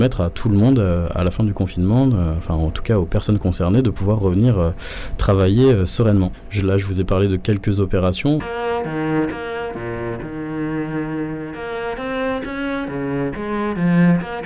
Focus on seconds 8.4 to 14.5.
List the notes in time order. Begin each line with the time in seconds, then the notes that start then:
8.40 A#3
8.84 D#3
9.30 A#3
9.74 A#2
10.22 D#3
11.53 A#3
11.97 C4
12.44 C#4
12.88 C#3
13.35 G#3
13.76 F3
14.21 A#3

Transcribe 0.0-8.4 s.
à tout le monde, euh, à la fin du confinement, euh, enfin en tout cas aux personnes concernées, de pouvoir revenir travailler sereinement. là, je vous ai parlé de quelques opérations.